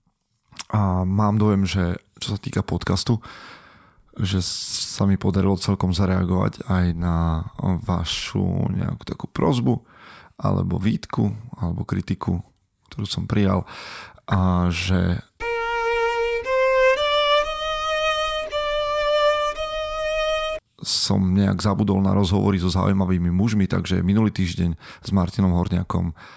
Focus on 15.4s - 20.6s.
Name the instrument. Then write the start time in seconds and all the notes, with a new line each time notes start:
violin
15.40 A#4
16.44 C5
16.96 D5
17.43 D#5
18.51 D5
19.55 D#5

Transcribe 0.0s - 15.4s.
a mám dojem, že čo sa týka podcastu, že sa mi podarilo celkom zareagovať aj na vašu nejakú takú prozbu alebo výtku alebo kritiku, ktorú som prijal a že